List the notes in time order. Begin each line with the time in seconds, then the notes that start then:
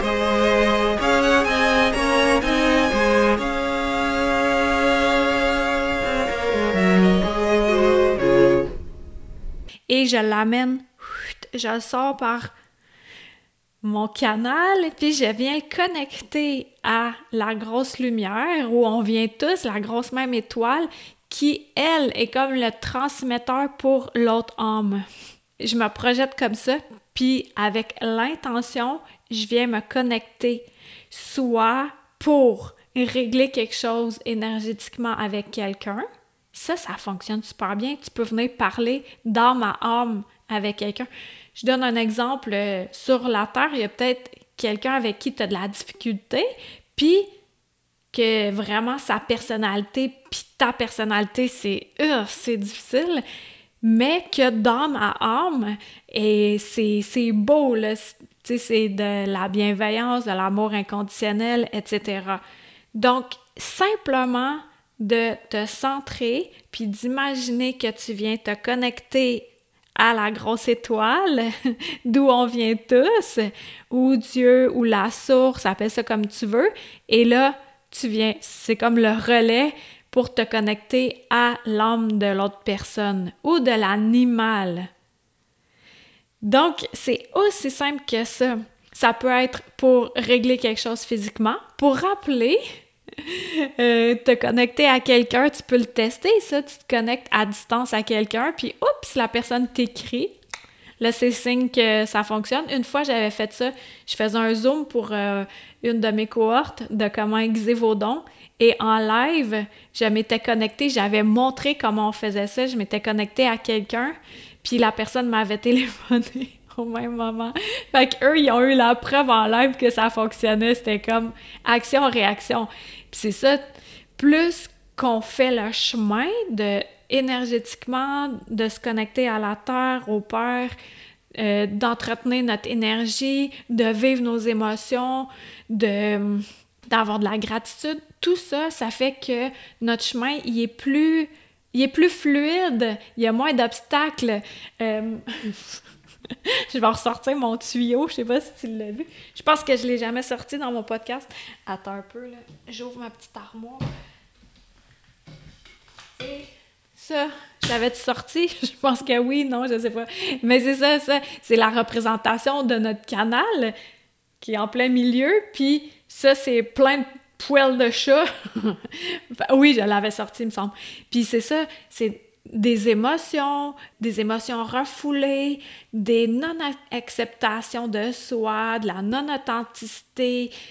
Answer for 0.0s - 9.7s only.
0.00 G#3 G#4 C5 D#5
0.98 C#4 C#5 F5
1.21 F#5
1.44 C4 D#5 G#5
1.92 A#3 C#4 C#5 A#5
2.41 C4 D#4 D#5 G#5
2.90 G#3 G#4 C5
3.37 C#4 C#5 F5
6.04 C4
6.26 A#3 A#4
6.52 G#3
6.73 F#3 E5
7.02 D#5
7.23 G#3 G#4
7.67 F#4 C5
8.17 C#3 F4 G#4 C#5